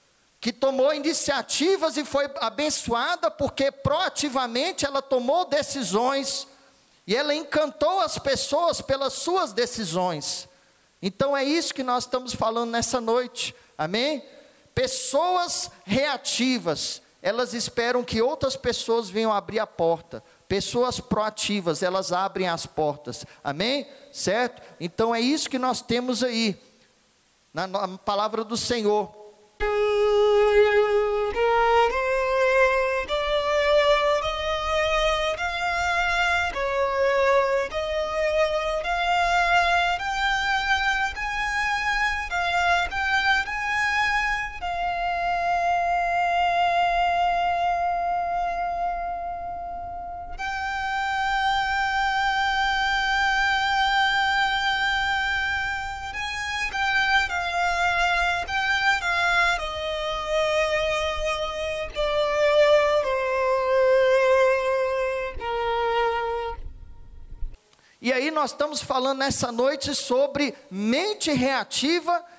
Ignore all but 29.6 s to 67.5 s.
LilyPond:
\new Staff \with { instrumentName = "violin" } { \time 4/4 \tempo 4 = 52 gis'4. ais'8 c''4 d''4 | dis''4 f''4 cis''4 dis''4 | f''4 g''4 gis''4 f''8 g''8 | gis''4 f''2.~ |
f''2 g''2~ | g''2. gis''8 g''8 | f''4 g''8 f''8 dis''2 | d''4 c''2 ais'4 | }